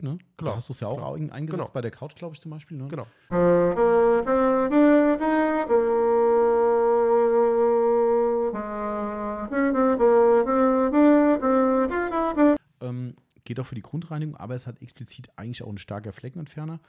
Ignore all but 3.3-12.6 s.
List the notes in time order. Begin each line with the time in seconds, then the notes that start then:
3.31 F3
3.75 A#3
4.25 C4
4.69 D4
5.19 D#4
5.67 A#3
8.52 G#3
9.50 C#4
9.73 C4
9.98 A#3
10.44 C4
10.91 D4
11.40 C4
11.89 F4
12.10 E4
12.35 D4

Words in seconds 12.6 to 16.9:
Ähm, geht auch für die Grundreinigung, aber es hat explizit eigentlich auch ein starker Fleckenentferner.